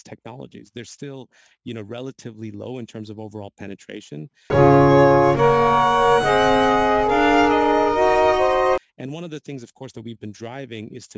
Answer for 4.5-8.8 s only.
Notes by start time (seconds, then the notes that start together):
4.50 C#3 F4 G#4 C#5
5.34 A#3 A#4 C#5 F#5
6.23 C4 G#4 D#5
7.06 D4 A#4 F5
7.49 D#5
7.92 D#4 F#4
8.38 C5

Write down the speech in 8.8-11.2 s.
And one of the things, of course, that we've been driving is to